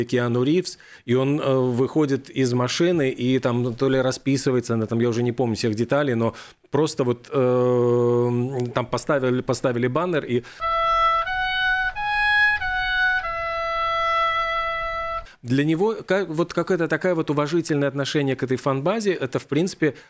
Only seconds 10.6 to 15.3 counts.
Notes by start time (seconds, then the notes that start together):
10.60 E5
11.25 F#5
11.95 G#5
12.60 F#5
13.22 E5